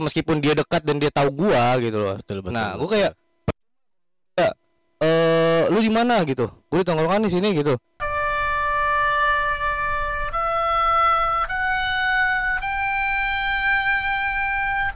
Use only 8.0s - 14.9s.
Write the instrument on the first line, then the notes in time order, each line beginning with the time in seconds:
oboe
8.00 D5
10.32 E5
11.48 F#5
12.61 G5